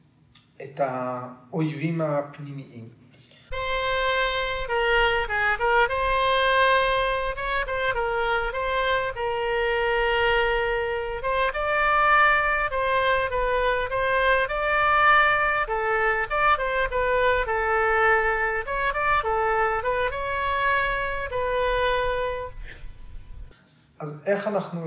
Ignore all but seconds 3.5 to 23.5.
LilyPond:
\new Staff \with { instrumentName = "oboe" } { \time 4/4 \tempo 4 = 101 c''2 ais'4 gis'8 ais'8 | c''2~ c''8 cis''8 c''8 ais'8~ | ais'8 c''4 ais'2~ ais'8~ | ais'4 c''8 d''2 c''8~ |
c''8 b'4 c''4 d''4.~ | d''8 a'4 d''8 c''8 b'4 a'8~ | a'4. cis''8 d''8 a'4 b'8 | cis''2 b'2 | }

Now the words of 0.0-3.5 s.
את האויבים הפנימיים.